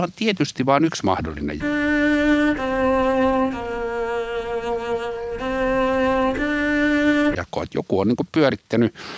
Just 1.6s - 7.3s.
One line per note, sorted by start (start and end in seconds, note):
1.60 2.56 D4
2.57 3.52 C4
3.52 5.39 A#3
5.39 6.34 C4
6.37 7.33 D4